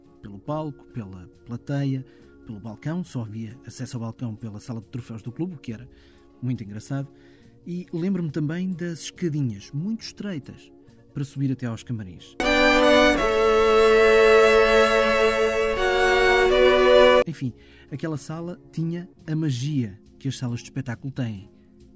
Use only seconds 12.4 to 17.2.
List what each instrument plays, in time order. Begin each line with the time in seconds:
12.40 cello B3, viola D4, violin D5 G5
12.83 violin F#5
13.15 cello A3, viola A4, violin C#5 E5
15.76 cello A#3, viola F#4, violin F#5
16.49 cello B3, violin B4 D5